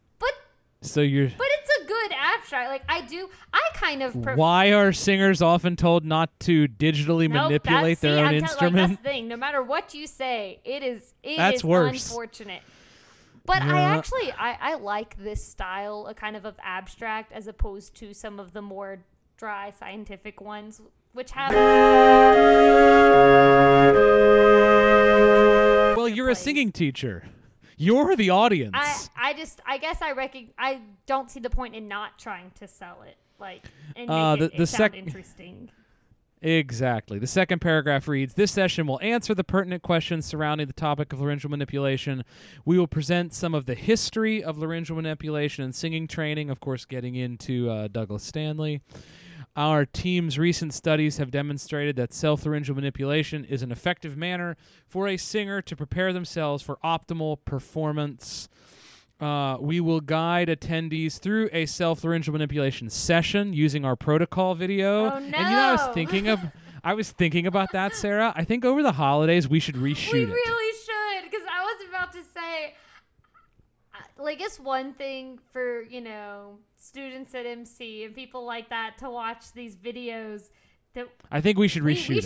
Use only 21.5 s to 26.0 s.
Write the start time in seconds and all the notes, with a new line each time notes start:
21.50 C4 G#4 D#5 G#5
21.93 G5
22.33 C#4 F5
22.73 C#5
23.13 C#3
23.93 G#3 C5 D#5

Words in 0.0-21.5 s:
So you're but it's a good abstract. Like I do, I kind of prefer. why are singers often told not to digitally Nope, manipulate their see, own I'm tell- like, that's the thing. No matter what you say, it is it That's is worse. unfortunate. But I actually I, I like this style, a kind of of abstract, as opposed to some of the more dry scientific ones, which have.